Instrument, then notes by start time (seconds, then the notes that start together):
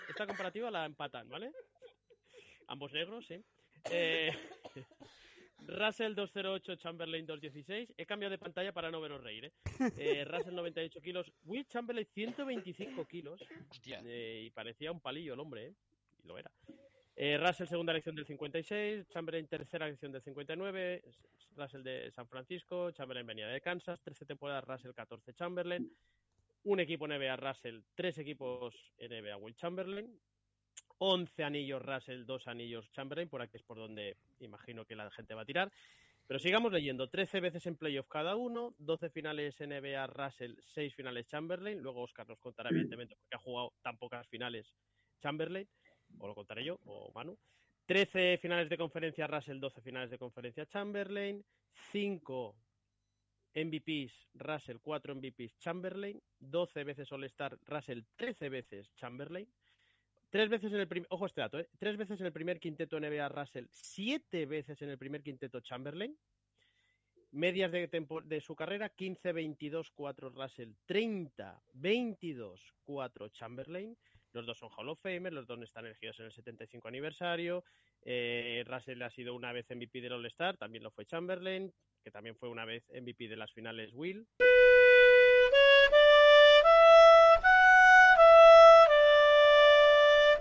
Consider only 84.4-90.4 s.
clarinet
84.40 B4
85.51 C#5
85.91 D5
86.63 E5
87.42 F#5
88.17 E5
88.87 D5